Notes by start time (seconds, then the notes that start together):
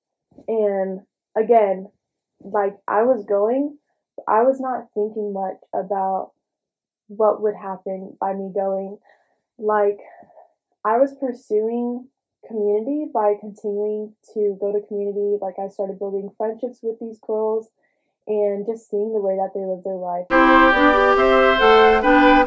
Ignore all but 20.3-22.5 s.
20.30 C4 E4 G4 C5
20.71 B3 D4 D5
20.93 G4
21.16 C4 C5 E5
21.58 A3 A4 F#5
22.01 B3 D4 B4 G5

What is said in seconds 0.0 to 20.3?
And again, like I was going, I was not thinking much about what would happen by me going. Like I was pursuing community by continuing to go to community. Like I started building friendships with these girls and just seeing the way that they live their life.